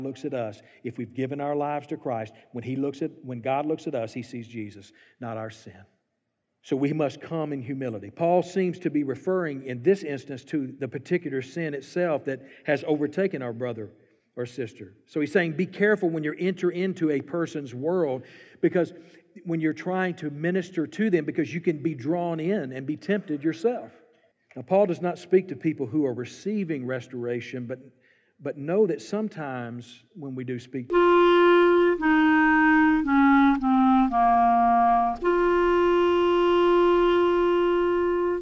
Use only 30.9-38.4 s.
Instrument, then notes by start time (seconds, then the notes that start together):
clarinet
30.90 F4
31.98 D#4
33.03 C#4
33.58 C4
34.09 A#3
35.21 F4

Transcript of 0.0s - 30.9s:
looks at us, if we've given our lives to Christ, when, he looks at, when God looks at us, He sees Jesus, not our sin. So we must come in humility. Paul seems to be referring in this instance to the particular sin itself that has overtaken our brother or sister. So he's saying, be careful when you enter into a person's world because when you're trying to minister to them, because you can be drawn in and be tempted yourself. Now, Paul does not speak to people who are receiving restoration, but, but know that sometimes when we do speak